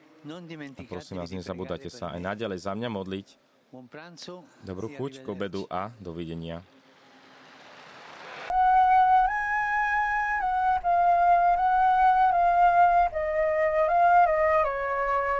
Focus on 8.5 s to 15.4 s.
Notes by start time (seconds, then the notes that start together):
8.50 F#5
9.27 G#5
10.40 F#5
10.83 F5
11.56 F#5
12.31 F5
13.12 D#5
13.88 F5
14.26 D#5
14.64 C#5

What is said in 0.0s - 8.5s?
a prosím vás, nezabúdajte sa aj naďalej za mňa modliť Dobrú chuť k obedu a dovidenia.